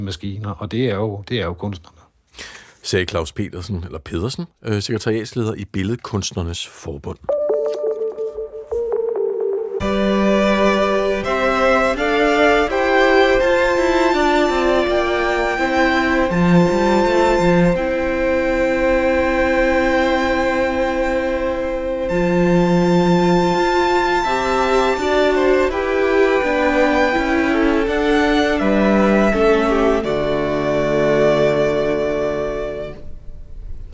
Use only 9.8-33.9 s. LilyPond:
<<
  \new Staff \with { instrumentName = "violin" } { \time 4/4 \tempo 4 = 83 d''2 e''4 f''4 | g''4 a''2 g''4~ | g''4 a''2 g''4~ | g''1~ |
g''4 a''2.~ | a''2 g''2~ | g''4 fis''4 e''2 | d''1 | }
  \new Staff \with { instrumentName = "violin" } { \time 4/4 b'2 c''4 d''4 | c''2 d''2 | c''1~ | c''1~ |
c''1 | e''4 d''8 c''8 b'2~ | b'8 a'4. b'4 a'8 g'8 | fis'1 | }
  \new Staff \with { instrumentName = "viola" } { \time 4/4 g'2. a'4 | g'4 f'2. | e'4 f'2 e'4~ | e'1~ |
e'4 f'2. | g'4 fis'4 g'4 d'4 | e'4 d'2 cis'4 | a1 | }
  \new Staff \with { instrumentName = "cello" } { \time 4/4 g2 c'4 d'4 | e'4 f'8 e'8 d'8 c'8 ais4 | c'4 f8 g8 a8 f8 c'4~ | c'1~ |
c'4 f2 f'4 | c'4 d'4 e'4 b4 | cis'4 d'4 g4 a4 | d1 | }
>>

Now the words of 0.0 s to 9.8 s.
maskiner. Og det er jo, det er jo kunstnerne sagde Claus Petersen, eller Pedersen, øh, sekretariatsleder i Billedkunstnernes Forbund.